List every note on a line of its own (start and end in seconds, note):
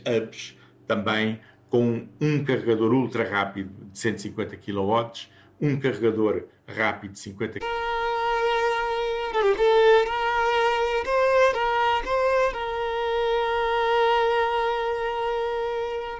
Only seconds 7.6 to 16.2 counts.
7.60 9.32 A#4
9.32 9.42 A4
9.42 9.54 G4
9.57 10.06 A4
10.06 11.04 A#4
11.05 11.53 C5
11.53 12.03 A#4
12.05 12.53 C5
12.53 16.19 A#4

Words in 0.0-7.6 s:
hubs também com um carregador ultra rápido de 150 kW, um carregador rápido de 50